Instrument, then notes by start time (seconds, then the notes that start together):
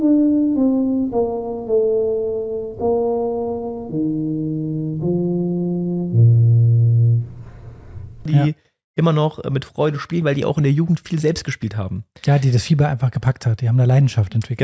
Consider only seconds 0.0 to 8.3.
tuba
0.00 D4
0.55 C4
1.12 A#3
1.66 A3
2.79 A#3
3.89 D#3
5.02 F3
6.12 A#2